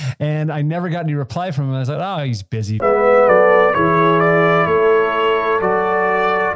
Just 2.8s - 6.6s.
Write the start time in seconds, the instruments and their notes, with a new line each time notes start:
2.80 tuba G#3, trombone B3, horn B4, trumpet E5
3.26 tuba F#3, horn A4, trumpet D5
3.74 tuba E3, trombone E4, horn G#4, trumpet C#5
4.19 trumpet D5
4.66 tuba A3, horn A4, trumpet C#5
5.60 tuba F#3, trombone F#4, trumpet D5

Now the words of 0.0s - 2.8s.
and I never got any reply from him. I was like, oh, he's busy,